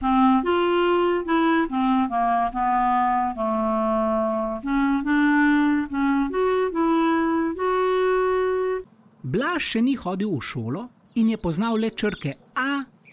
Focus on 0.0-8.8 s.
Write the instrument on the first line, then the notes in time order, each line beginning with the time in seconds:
clarinet
0.01 C4
0.43 F4
1.25 E4
1.69 C4
2.09 A#3
2.52 B3
3.35 A3
4.62 C#4
5.03 D4
5.89 C#4
6.29 F#4
6.71 E4
7.55 F#4